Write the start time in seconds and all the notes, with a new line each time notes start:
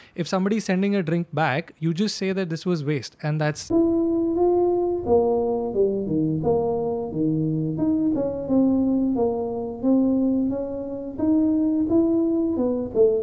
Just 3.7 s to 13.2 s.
3.70 E4
4.35 F4
5.06 A#3
5.74 G3
6.06 D#3
6.43 A#3
7.11 D#3
7.77 D#4
8.14 C#4
8.48 C4
9.15 A#3
9.82 C4
10.49 C#4
11.18 D#4
11.89 E4
12.56 B3
12.94 A3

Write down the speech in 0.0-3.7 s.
if somebody's sending a drink back, you just say that this was waste and that's